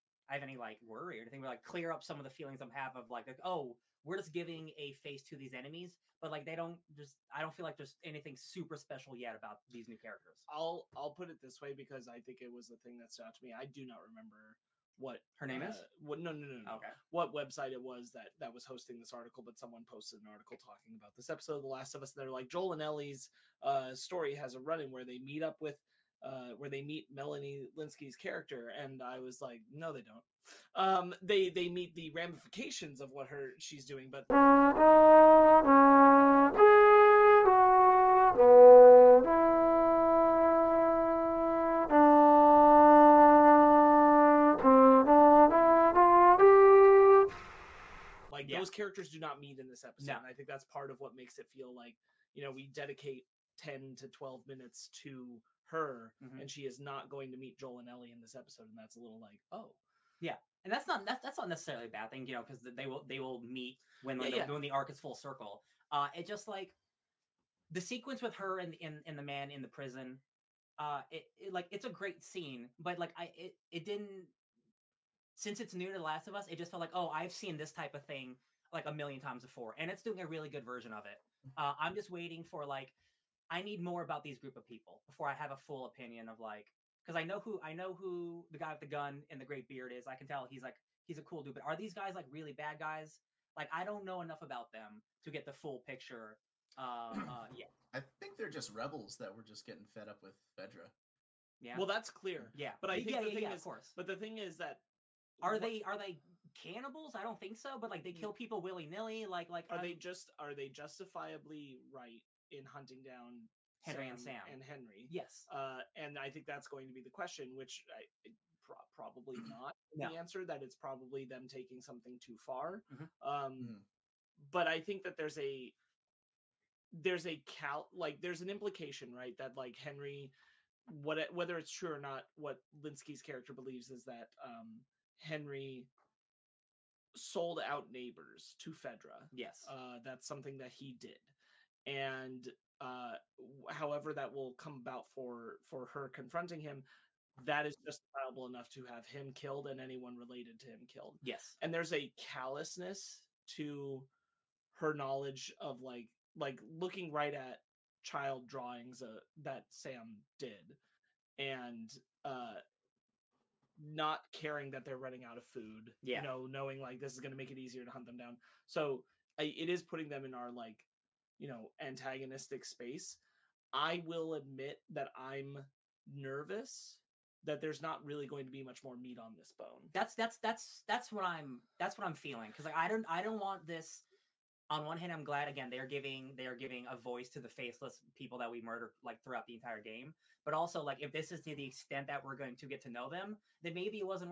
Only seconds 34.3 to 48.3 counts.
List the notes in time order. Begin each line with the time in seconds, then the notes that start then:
34.30 C#4
34.76 D#4
35.63 C#4
36.57 G#4
37.45 F#4
38.34 B3
39.23 E4
41.89 D4
44.62 C4
45.05 D4
45.49 E4
45.94 F4
46.38 G4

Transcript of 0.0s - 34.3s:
I have any like worry or anything, but like clear up some of the feelings I'm have of like, like, oh, we're just giving a face to these enemies, but like they don't just I don't feel like there's anything super special yet about these new characters. I'll I'll put it this way because I think it was the thing that stood out to me. I do not remember what Her name is? uh, What? No, no, no, no. Okay. What website it was that that was hosting this article? But someone posted an article talking about this episode of The Last of Us. And they're like Joel and Ellie's uh, story has a run-in where they meet up with. Uh, where they meet Melanie Lynskey's character, and I was like, no, they don't. Um, they they meet the ramifications of what her she's doing, but